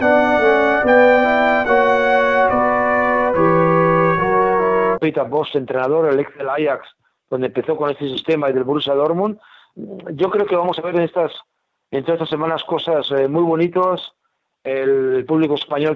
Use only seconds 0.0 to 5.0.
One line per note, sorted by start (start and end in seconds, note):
0.00 0.38 B3
0.00 0.41 D4
0.00 1.67 D5
0.00 0.84 F#5
0.38 0.80 A3
0.38 0.82 C#4
0.82 1.23 B3
0.82 1.65 B3
0.82 1.65 G5
1.23 1.65 E4
1.65 2.48 A#3
1.65 3.34 F#4
1.65 2.50 C#5
1.65 2.49 F#5
2.49 3.34 B3
2.49 4.17 B4
2.49 3.32 D5
3.34 4.17 E3
3.34 4.18 G4
3.34 4.98 C#5
4.17 4.98 F#3
4.17 4.57 F#4
4.17 4.98 A#4
4.57 4.98 E4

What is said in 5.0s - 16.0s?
Peter Bosch, entrenador, el ex del Ajax, donde empezó con este sistema y del Borussia Dortmund. Yo creo que vamos a ver en estas, en todas estas semanas cosas eh, muy bonitas. El, público español